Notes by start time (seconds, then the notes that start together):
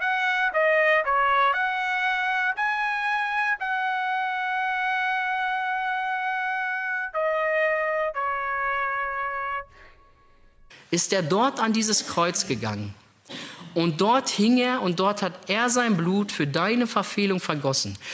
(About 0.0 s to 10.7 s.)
0.00 F#5
0.53 D#5
1.04 C#5
1.53 F#5
2.56 G#5
3.59 F#5
7.13 D#5
8.14 C#5